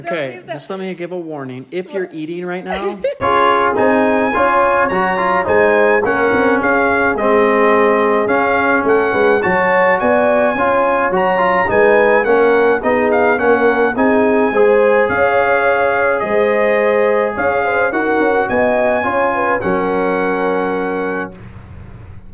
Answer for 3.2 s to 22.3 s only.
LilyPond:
<<
  \new Staff \with { instrumentName = "trumpet" } { \time 4/4 \tempo 4 = 106 cis''4 gis''2 ais''4 | gis''4 fis''4 f''4 dis''4~ | dis''4 f''4 fis''4 a''4 | gis''2 ais''4 gis''4 |
fis''4 dis''8 f''8 fis''4 gis''4~ | gis''4 f''2 dis''4~ | dis''4 f''4 fis''4 gis''4~ | gis''4 fis''2. | }
  \new Staff \with { instrumentName = "horn" } { \time 4/4 gis'2 cis''2 | c''4 ais'4 gis'2~ | gis'2 a'8 b'8 cis''4 | d''4 cis''2 b'4 |
ais'4 gis'4 ais'4 gis'4 | c''4 cis''2 c''4~ | c''4 cis''8 c''8 ais'4 dis''4 | cis''8 b'8 ais'2. | }
  \new Staff \with { instrumentName = "trombone" } { \time 4/4 f'4 dis'4 f'4 fis'8 f'8 | dis'4 cis'2 c'4~ | c'4 cis'2 fis'4~ | fis'4 f'4 fis'8 f'8 dis'4 |
cis'4 dis'4 cis'4 dis'4 | gis'1~ | gis'2 fis'2 | f'4 cis'2. | }
  \new Staff \with { instrumentName = "tuba" } { \time 4/4 cis'4 c'4 cis'4 fis4 | gis4 ais8 c'8 cis'4 gis4~ | gis4 cis'4 a8 gis8 fis4 | b4 cis'4 fis4 gis4 |
ais4 b4 ais4 c'4 | gis4 cis'2 gis4~ | gis4 cis'4 dis'8 cis'8 b4 | cis'4 fis2. | }
>>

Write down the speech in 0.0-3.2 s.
don't, Okay, please don't. just let me give a warning. If you're eating right now,